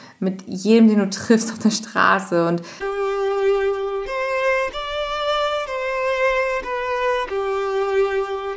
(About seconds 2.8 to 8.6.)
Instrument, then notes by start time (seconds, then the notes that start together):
violin
2.80 G4
4.06 C5
4.72 D5
5.66 C5
6.63 B4
7.29 G4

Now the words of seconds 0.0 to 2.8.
mit jedem, den du triffst auf der Straße. Und